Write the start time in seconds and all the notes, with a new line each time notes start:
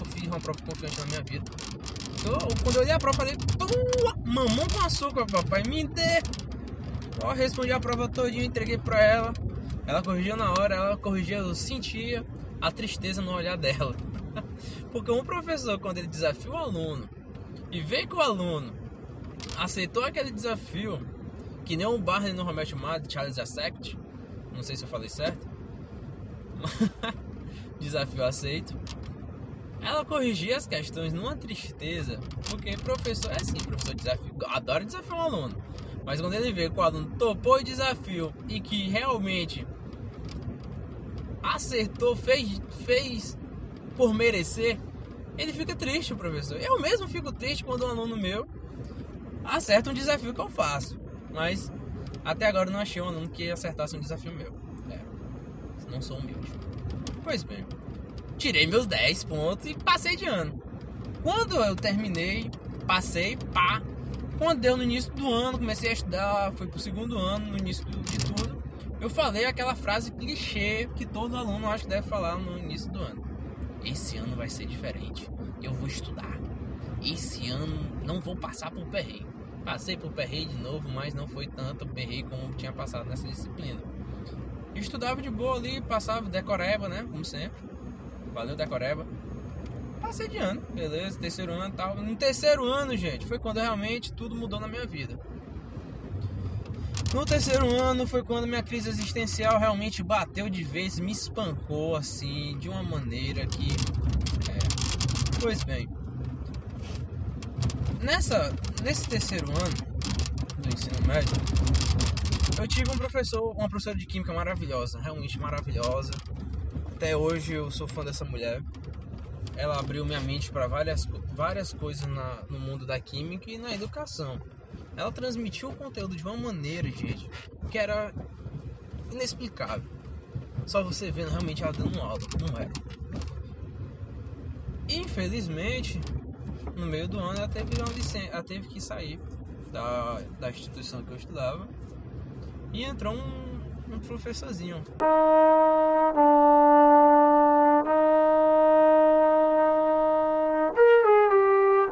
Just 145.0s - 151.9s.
145.00 D#4
146.14 D4
147.85 D#4
150.76 A#4
151.04 G#4
151.30 G4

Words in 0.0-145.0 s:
eu fiz uma prova confiante na minha vida. Então, quando eu olhei a prova, falei, mamão com açúcar, papai, me dê. Eu respondi a prova todinha, entreguei pra ela. Ela corrigiu na hora, ela corrigia, eu sentia a tristeza no olhar dela. Porque um professor, quando ele desafia o aluno e vê que o aluno aceitou aquele desafio, que nem o Barney no Romeo chamado Charles Assect, não sei se eu falei certo, desafio aceito. Ela corrigia as questões numa tristeza, porque professor é assim, professor desafio, adora desafiar um aluno. Mas quando ele vê que o aluno topou o desafio e que realmente acertou, fez, fez por merecer, ele fica triste, professor. Eu mesmo fico triste quando um aluno meu acerta um desafio que eu faço. Mas até agora não achei um aluno que acertasse um desafio meu. É, não sou humilde. Pois bem, tirei meus 10 pontos e passei de ano. Quando eu terminei, passei, pá. Quando deu no início do ano, comecei a estudar, fui pro segundo ano, no início de tudo. Eu falei aquela frase clichê que todo aluno acho que deve falar no início do ano. Esse ano vai ser diferente. Eu vou estudar. Esse ano não vou passar por perreio. Passei por perreio de novo, mas não foi tanto perreio como tinha passado nessa disciplina. Estudava de boa ali, passava decoreba, né? Como sempre. Valeu, decoreba. Passei de ano, beleza, terceiro ano e tal. No terceiro ano, gente, foi quando realmente tudo mudou na minha vida. No terceiro ano foi quando minha crise existencial realmente bateu de vez, me espancou assim, de uma maneira que. É, pois bem. Nessa, nesse terceiro ano do ensino médio, eu tive um professor, uma professora de química maravilhosa, realmente maravilhosa. Até hoje eu sou fã dessa mulher. Ela abriu minha mente para várias, várias coisas na, no mundo da química e na educação. Ela transmitiu o conteúdo de uma maneira, gente, que era inexplicável. Só você vendo realmente ela dando aula, como era. Infelizmente, no meio do ano ela teve, licença, ela teve que sair da, da instituição que eu estudava e entrou um, um professorzinho.